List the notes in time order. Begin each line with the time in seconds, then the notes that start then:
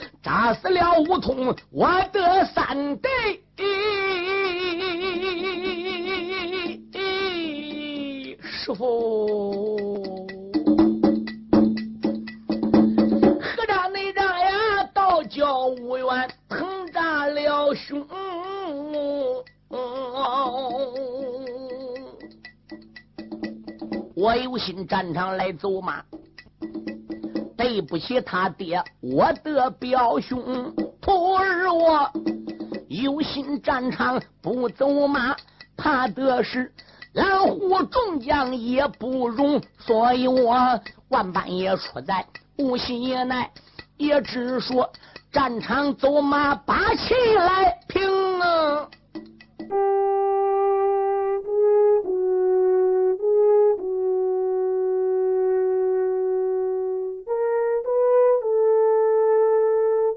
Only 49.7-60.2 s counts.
49.70 G4
51.44 G#4
52.04 F#4
53.18 G#4
53.78 F#4
57.26 A#4
57.84 B4
58.41 A4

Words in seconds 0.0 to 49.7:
扎死了吴通，我的三弟师傅。我有心战场来走马，对不起他爹，我的表兄徒儿我有心战场不走马，怕的是蓝虎众将也不容，所以我万般也出在无心也奈，也只说。战场走马把气来平啊！